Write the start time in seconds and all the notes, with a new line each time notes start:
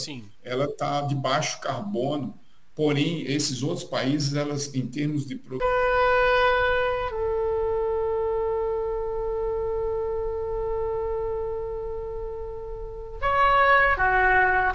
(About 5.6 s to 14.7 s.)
5.60 B4
7.11 A4
13.21 C#5
13.97 F#4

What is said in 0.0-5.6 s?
Sim. Ela está de baixo carbono, porém, esses outros países, elas, em termos de,